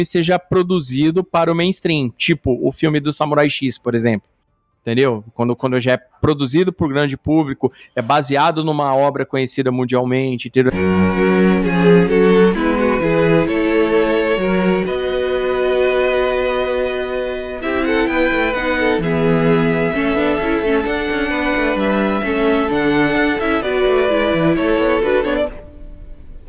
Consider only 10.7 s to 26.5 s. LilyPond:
<<
  \new Staff \with { instrumentName = "violin" } { \time 4/4 \tempo 4 = 130 ais'2 gis'4 a'4 | b'2 cis''2~ | cis''4 dis''2.~ | dis''2. e''8 fis''8 |
g''4 fis''4 e''2~ | e''2 fis''2 | e''2 fis''4. e''8 | d''2 cis''4 b'8 cis''16 d''16 | }
  \new Staff \with { instrumentName = "violin" } { \time 4/4 fis'2 gis'4 fis'4 | e'8 fis'8 gis'4 a'2 | ais'4 b'2.~ | b'2. g'8 a'8 |
b'4. a'8 gis'2 | a'2. b'4~ | b'4 a'2. | b'2 a'2 | }
  \new Staff \with { instrumentName = "viola" } { \time 4/4 cis'1 | b4 e'2. | fis'1~ | fis'2. e'4~ |
e'4 dis'4 b2 | cis'8 d'8 e'8 cis'8 d'2~ | d'4 cis'4 d'4. e'8 | fis'4 e'2 fis'8 d'8 | }
  \new Staff \with { instrumentName = "cello" } { \time 4/4 fis,4 fis4 f4 fis4 | gis4 e4 a2 | fis4 b2.~ | b2. c'4 |
b8 a8 b4 e2 | a8 b8 cis'8 a8 d'8 cis'8 b8 a8 | g4 a4 d4 d'8 cis'8 | b8 a8 gis8 e8 a8 b8 d'8 b8 | }
>>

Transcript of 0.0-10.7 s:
seja produzido para o mainstream, tipo o filme do Samurai X, por exemplo entendeu? Quando, quando já é produzido por grande público, é baseado numa obra conhecida mundialmente, entendeu?